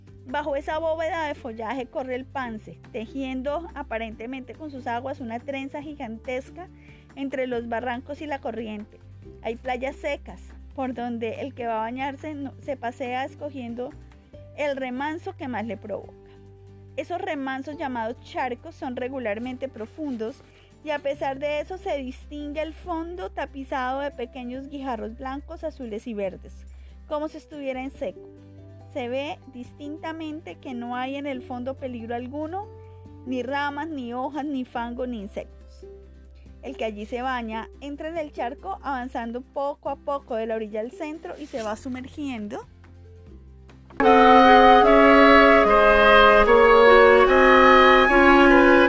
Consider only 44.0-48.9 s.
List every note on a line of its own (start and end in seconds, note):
44.00 44.81 C4
44.00 44.41 A4
44.00 44.85 D#5
44.00 44.84 F#5
44.44 46.86 G#4
44.81 45.62 C#4
44.81 45.66 C#5
44.81 45.63 E5
45.63 46.45 G#3
45.63 46.46 C5
45.63 46.44 D#5
46.45 47.26 A#3
46.45 47.27 C#5
46.86 48.07 F#4
47.26 48.07 C4
47.26 48.08 D#5
47.26 48.88 G#5
48.08 48.88 C#4
48.08 48.88 F4
48.08 48.48 C#5
48.49 48.88 B4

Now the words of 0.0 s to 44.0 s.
Bajo esa bóveda de follaje corre el pance, tejiendo aparentemente con sus aguas una trenza gigantesca entre los barrancos y la corriente. Hay playas secas, por donde el que va a bañarse se pasea escogiendo el remanso que más le provoca. Esos remansos llamados charcos son regularmente profundos y a pesar de eso se distingue el fondo tapizado de pequeños guijarros blancos, azules y verdes, como si estuviera en seco se ve distintamente que no hay en el fondo peligro alguno, ni ramas, ni hojas, ni fango, ni insectos. El que allí se baña entra en el charco avanzando poco a poco de la orilla al centro y se va sumergiendo